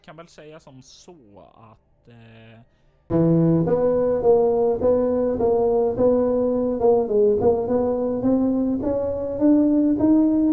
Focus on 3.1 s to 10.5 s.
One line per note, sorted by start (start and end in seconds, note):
3.10 3.65 E3
3.66 4.22 B3
4.22 4.79 A#3
4.81 5.38 B3
5.39 5.96 A#3
5.97 6.80 B3
6.80 7.08 A#3
7.08 7.36 G#3
7.41 7.67 A#3
7.67 8.22 B3
8.22 8.79 C4
8.82 9.39 C#4
9.39 9.96 D4
9.99 10.53 D#4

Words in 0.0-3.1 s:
kan väl säga som så att eh,